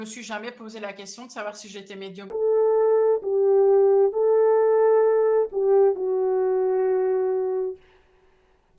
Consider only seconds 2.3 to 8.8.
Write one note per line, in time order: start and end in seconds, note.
2.30 3.21 A4
3.22 4.12 G4
4.12 5.48 A4
5.51 5.94 G4
5.94 7.76 F#4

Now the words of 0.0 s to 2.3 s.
me suis jamais posé la question de savoir si j'étais médium